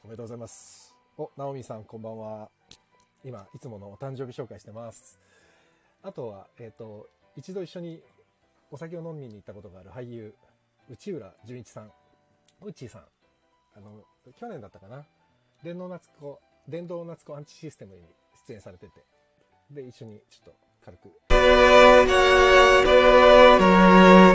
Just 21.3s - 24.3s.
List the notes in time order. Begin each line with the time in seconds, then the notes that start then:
21.30 B3 F#4 B4 D5
22.06 A#3 C#5 F#5
22.85 B3 B4 D5
23.58 F#3 A#4 C#5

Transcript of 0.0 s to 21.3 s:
おめでとうございます。お、ナオミさん、こんばんは。今、いつものお誕生日紹介してます。あとは、えっ、と、一度一緒にお酒を飲みに行ったことがある俳優、内浦淳一さん、うっちーさん。あの、去年だったかな。電動夏子、電動夏子アンチシステムに出演されてて。で、一緒にちょっと軽く。